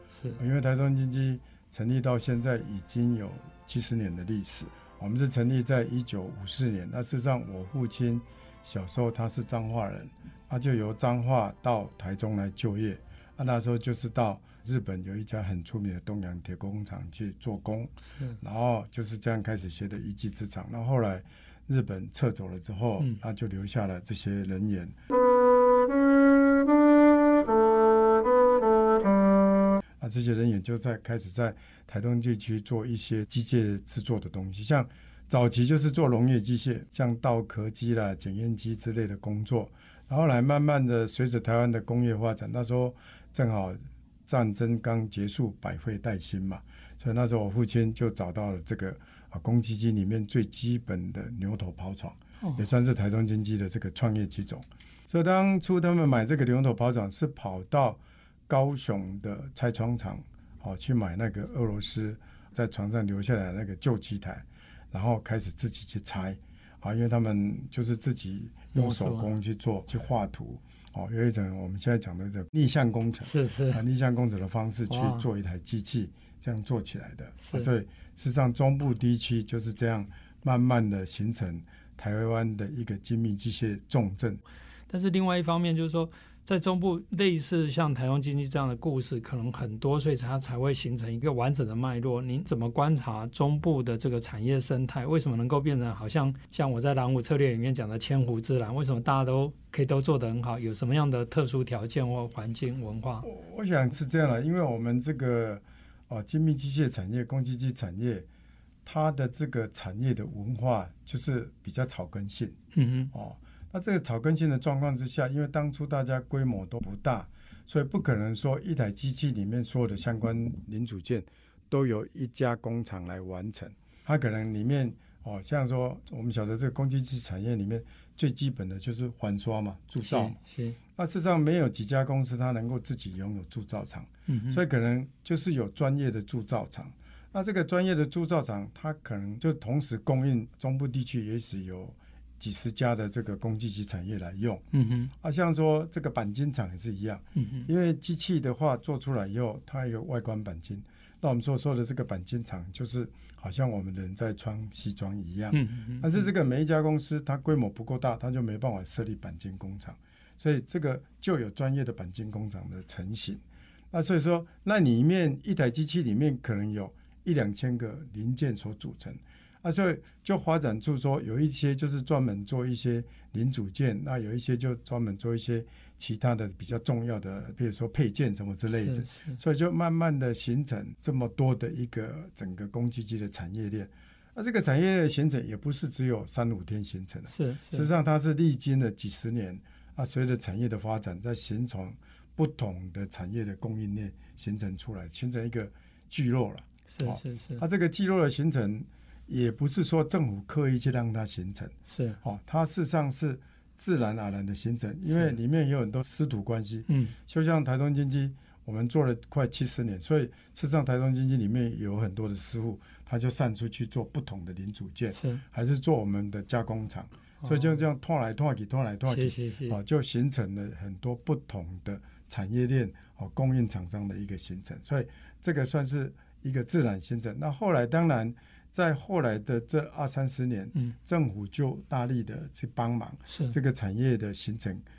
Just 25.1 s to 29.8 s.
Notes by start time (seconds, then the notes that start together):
25.10 B3
25.87 C#4
26.65 D4
27.46 A3
28.23 B3
28.60 A3
29.03 G3